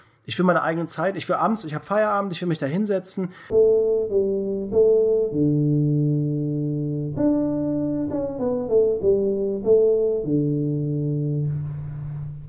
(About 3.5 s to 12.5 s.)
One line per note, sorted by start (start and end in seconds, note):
3.50 4.10 A3
4.10 4.71 G3
4.71 5.31 A3
5.31 7.15 D3
7.16 8.08 D4
8.10 8.38 C#4
8.38 8.69 B3
8.69 8.99 A3
9.02 9.63 G3
9.64 10.24 A3
10.24 11.46 D3